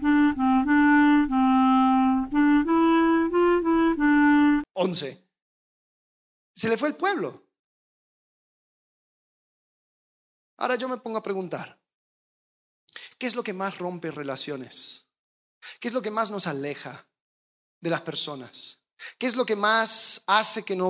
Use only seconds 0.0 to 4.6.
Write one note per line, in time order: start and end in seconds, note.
0.00 0.33 D4
0.35 0.64 C4
0.64 1.27 D4
1.27 2.26 C4
2.31 2.64 D4
2.64 3.30 E4
3.30 3.61 F4
3.61 3.94 E4
3.96 4.62 D4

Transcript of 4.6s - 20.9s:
11, se le fue el pueblo. Ahora yo me pongo a preguntar, ¿qué es lo que más rompe relaciones? ¿Qué es lo que más nos aleja de las personas? ¿Qué es lo que más hace que no